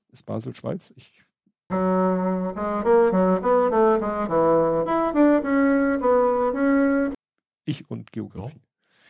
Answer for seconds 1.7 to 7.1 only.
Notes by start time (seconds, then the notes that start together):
1.70 F#3
2.55 G#3
2.84 A#3
3.11 F#3
3.42 B3
3.70 A3
4.00 G#3
4.28 E3
4.85 E4
5.13 D4
5.42 C#4
6.00 B3
6.53 C#4